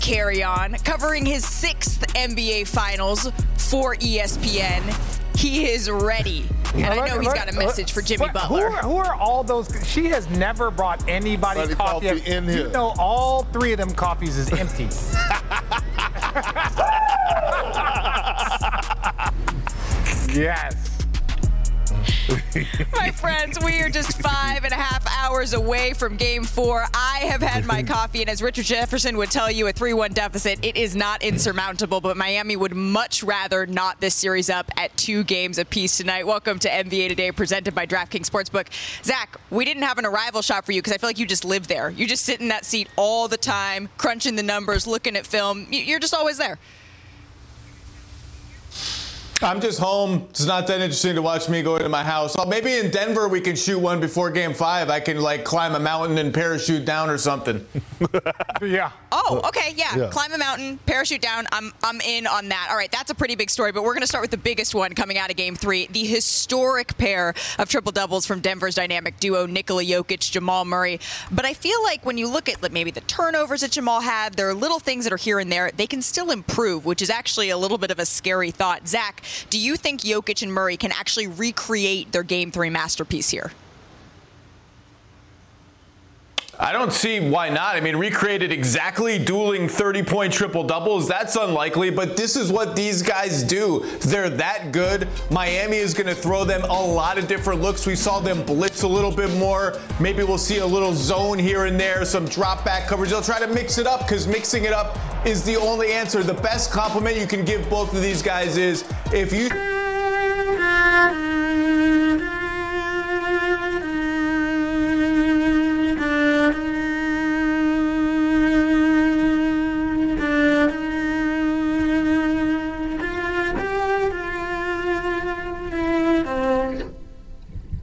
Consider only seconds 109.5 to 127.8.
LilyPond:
\new Staff \with { instrumentName = "cello" } { \time 4/4 \tempo 4 = 111 g'2 f'4 dis'4~ | dis'4 f'2. | dis'1 | d'4 dis'2.~ |
dis'2.~ dis'8. d'16~ | d'8. dis'2.~ dis'16~ | dis'4 f'4 g'4 f'4~ | f'2 e'4 c'4 | }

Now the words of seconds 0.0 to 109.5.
Carry On, covering his sixth NBA Finals for ESPN. He is ready. And I know he's got a message for Jimmy What- Butler. Who are, who are all those? She has never brought anybody Buddy coffee. coffee in here. You know, all three of them coffees is empty. yes. My friends, we are just five and a half hours away from game four. I have had my coffee, and as Richard Jefferson would tell you, a 3 1 deficit, it is not insurmountable, but Miami would much rather not this series up at two games apiece tonight. Welcome to NBA Today, presented by DraftKings Sportsbook. Zach, we didn't have an arrival shot for you because I feel like you just live there. You just sit in that seat all the time, crunching the numbers, looking at film. You're just always there. I'm just home. It's not that interesting to watch me go into my house. Well, maybe in Denver we can shoot one before game five. I can like climb a mountain and parachute down or something. Yeah. Oh, okay, yeah. Yeah. Climb a mountain, parachute down. I'm I'm in on that. All right, that's a pretty big story, but we're going to start with the biggest one coming out of Game Three: the historic pair of triple doubles from Denver's dynamic duo Nikola Jokic, Jamal Murray. But I feel like when you look at maybe the turnovers that Jamal had, there are little things that are here and there. They can still improve, which is actually a little bit of a scary thought. Zach, do you think Jokic and Murray can actually recreate their Game Three masterpiece here? I don't see why not. I mean, recreated exactly dueling 30 point triple doubles. That's unlikely, but this is what these guys do. They're that good. Miami is going to throw them a lot of different looks. We saw them blitz a little bit more. Maybe we'll see a little zone here and there, some drop back coverage. They'll try to mix it up because mixing it up is the only answer. The best compliment you can give both of these guys is if you